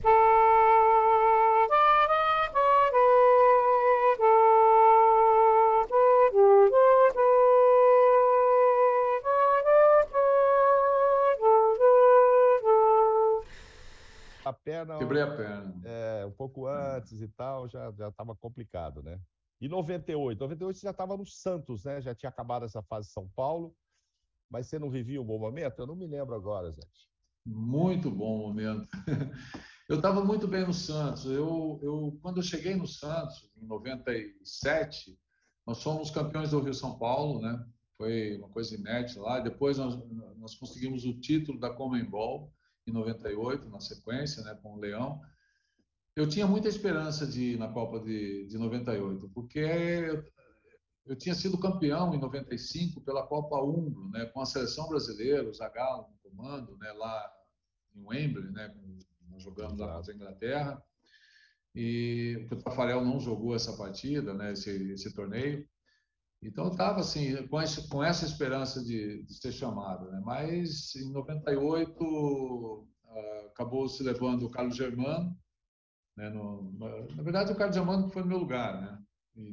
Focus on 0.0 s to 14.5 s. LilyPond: \new Staff \with { instrumentName = "saxophone" } { \time 4/4 \tempo 4 = 143 a'1 | d''4 dis''4 cis''4 b'4~ | b'2 a'2~ | a'2 b'4 g'4 |
c''4 b'2.~ | b'2 cis''4 d''4 | cis''2. a'4 | b'2 a'2 | }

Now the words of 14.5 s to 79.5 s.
a perna. Quebrei a perna. É, um pouco antes e tal, já já estava complicado, né? E 98? 98 você já estava no Santos, né? Já tinha acabado essa fase São Paulo, mas você não vivia um bom momento? Eu não me lembro agora, Zé. Muito bom momento. Eu estava muito bem no Santos. Eu, eu, quando eu cheguei no Santos, em 97, nós fomos campeões do Rio São Paulo, né? Foi uma coisa inédita lá. Depois nós, nós conseguimos o título da Comembol em 98, na sequência, né, com o Leão. Eu tinha muita esperança de ir na Copa de, de 98, porque eu, eu tinha sido campeão em 95 pela Copa Umbro, né, com a seleção brasileira, o Zagallo no comando, né, lá em Wembley, né, nós jogamos lá contra a Inglaterra. E o Tafarel não jogou essa partida, né, esse, esse torneio. Então eu estava assim com, esse, com, essa esperança de, de ser chamado, né? Mas em 98 uh, ah, acabou se levando o Carlos Germano, né? No, na verdade o Carlos Germano foi no meu lugar, né? E